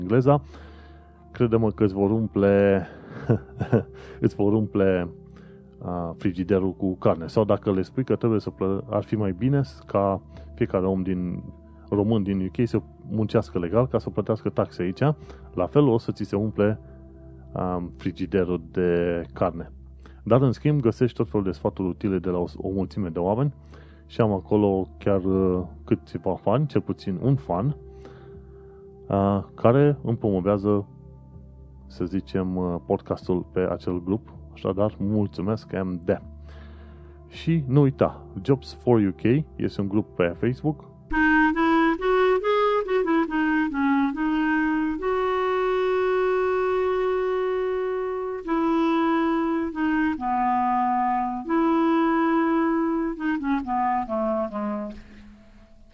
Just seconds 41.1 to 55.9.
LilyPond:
\new Staff \with { instrumentName = "clarinet" } { \time 4/4 \tempo 4 = 139 dis'4 e'4 fis'4 gis'4 | fis'8 e'8 dis'4 cis'4 dis'4~ | dis'4 fis'2.~ | fis'1~ |
fis'4 e'2. | dis'4 b2. | e'1 | dis'8 cis'8 b4 a4 gis4 | }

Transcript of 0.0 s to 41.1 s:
engleza, crede-mă că îți vor umple, îți vor umple uh, frigiderul cu carne. Sau dacă le spui că trebuie să plă- ar fi mai bine ca fiecare om din român din UK să muncească legal ca să plătească taxe aici, la fel o să ți se umple uh, frigiderul de carne. Dar, în schimb, găsești tot felul de sfaturi utile de la o, o mulțime de oameni și am acolo chiar uh, câțiva fani, cel puțin un fan, uh, care îmi promovează să zicem, uh, podcastul pe acel grup. Așadar, mulțumesc MD. Și nu uita, Jobs for UK este un grup pe Facebook,